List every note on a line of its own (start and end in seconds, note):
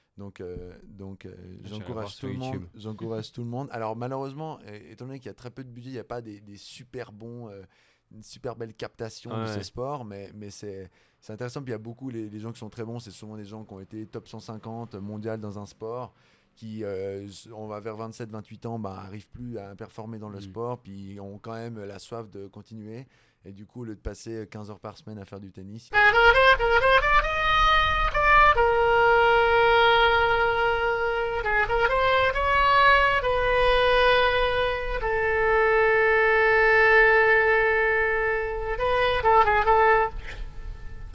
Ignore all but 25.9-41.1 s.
25.93 26.12 G#4
26.12 26.33 A#4
26.33 26.55 C5
26.59 26.80 A#4
26.80 27.01 C5
27.01 27.22 D5
27.22 28.11 D#5
28.13 28.55 D5
28.55 31.44 A#4
31.44 31.66 G#4
31.68 31.88 A#4
31.88 32.33 C5
32.34 33.22 C#5
33.22 35.00 B4
35.01 38.78 A4
38.78 39.23 B4
39.23 39.44 A4
39.44 39.65 G#4
39.65 40.09 A4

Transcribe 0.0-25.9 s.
Donc, euh, donc euh, voir j'encourage tout le monde. Tout le monde. Alors malheureusement, euh, étant donné qu'il y a très peu de budget, il n'y a pas des, des super bons, euh, une super belle captation de Ouais. ces sports, mais, mais c'est intéressant. Puis il y a beaucoup les, les gens qui sont très bons, c'est souvent des gens qui ont été top 150 mondial dans un sport qui, euh, on va vers 27-28 ans, bah, arrivent plus à performer dans le Mm. sport, puis ont quand même la soif de continuer. Et du coup, au lieu de passer 15 heures par semaine à faire du tennis,